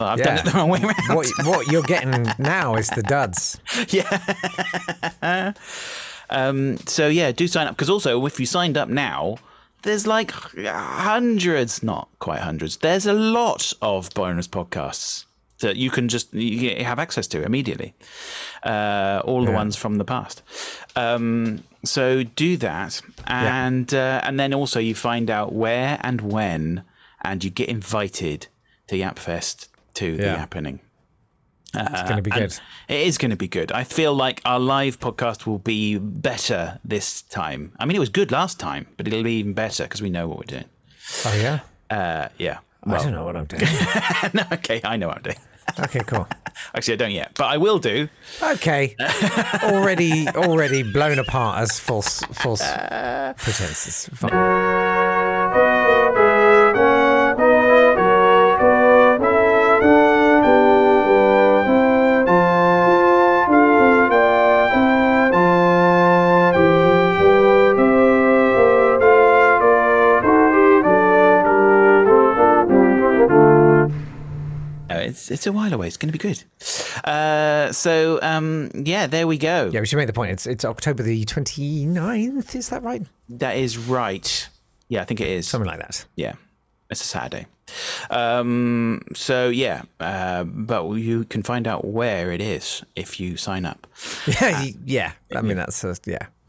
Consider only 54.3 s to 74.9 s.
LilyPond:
<<
  \new Staff \with { instrumentName = "trumpet" } { \time 4/4 \tempo 4 = 98 cis''2 dis''4 e''4 | fis''4 dis''4 cis''4 d''4 | e''4 fis''4 g''2~ | g''4 a''2 f''4 |
g''2 a''2 | g''2 e''2 | f''4 d''4 c''4 d''4 | ais'4 a'4 g'4 f'4 | }
  \new Staff \with { instrumentName = "horn" } { \time 4/4 ais'2 b'2 | cis''4 b'4 ais'4 b'4 | a'2 g'4 b'4 | c''2. a'4 |
d''4 c''2.~ | c''4 b'4 c''2~ | c''4 ais'4 a'8 g'8 a'4 | g'4. f'4 e'8 f'4 | }
  \new Staff \with { instrumentName = "trombone" } { \time 4/4 fis'2. gis'4 | cis'4 dis'8 e'8 fis'2 | e'4 d'2. | e'4 f'2.~ |
f'4 e'4 f'2 | g'1 | f'2 fis'8 g'8 d'4~ | d'4 c'8 d'8 g8 c'16 ais16 a4 | }
  \new Staff \with { instrumentName = "tuba" } { \time 4/4 fis2 b8 ais8 gis4 | ais4 b4 fis4 b4 | cis'4 d'4 b4 g4 | c'4 f4 f'4 d'8 c'8 |
ais4 c'4 f2 | e8 f8 g4 c'4~ c'16 ais8. | a4 ais4 dis'4 fis4 | g4 a8 ais8 c'4 d4 | }
>>